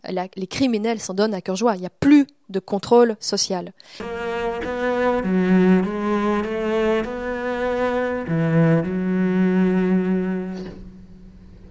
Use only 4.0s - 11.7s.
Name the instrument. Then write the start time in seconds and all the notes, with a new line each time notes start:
cello
4.00 A#3
4.64 B3
5.23 F#3
5.83 G#3
6.44 A3
7.04 B3
8.27 E3
8.83 F#3